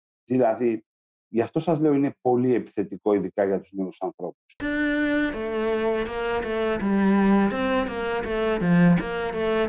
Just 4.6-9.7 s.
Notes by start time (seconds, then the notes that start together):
4.60 D4
5.33 A3
6.06 A#3
6.43 A3
6.80 G3
7.51 C4
7.87 A#3
8.24 A3
8.60 F3
9.00 A#3
9.33 A3